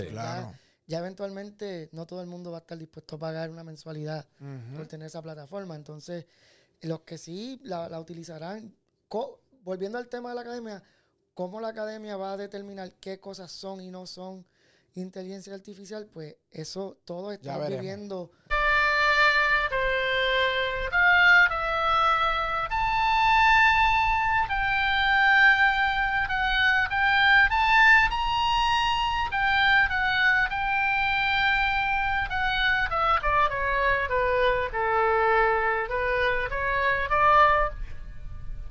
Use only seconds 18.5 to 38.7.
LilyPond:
\new Staff \with { instrumentName = "oboe" } { \time 4/4 \tempo 4 = 100 d''2 c''2 | f''4 e''2 a''4~ | a''2 g''2~ | g''4 fis''4 g''4 a''4 |
ais''2 g''4 fis''4 | g''2. fis''4 | e''8 d''8 cis''4 b'4 a'4~ | a'4 b'4 cis''4 d''4 | }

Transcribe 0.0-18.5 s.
Sí. Claro. Ya, eventualmente no todo el mundo va a estar dispuesto a pagar una mensualidad por tener esa plataforma. Entonces, los que sí la, la utilizarán, volviendo al tema de la academia, cómo la academia va a determinar qué cosas son y no son inteligencia artificial, pues eso todos estamos viviendo,